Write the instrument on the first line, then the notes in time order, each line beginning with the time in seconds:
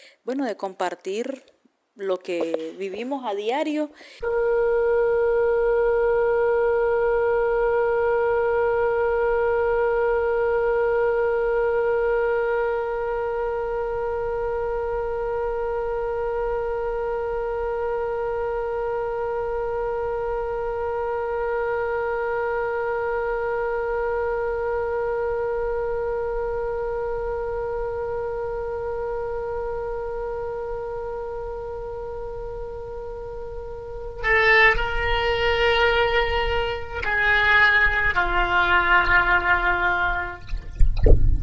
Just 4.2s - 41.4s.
oboe
4.23 A#4
34.23 A4
34.76 A#4
37.04 G#4
38.14 F4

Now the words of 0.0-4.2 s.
bueno, de compartir lo que vivimos a diario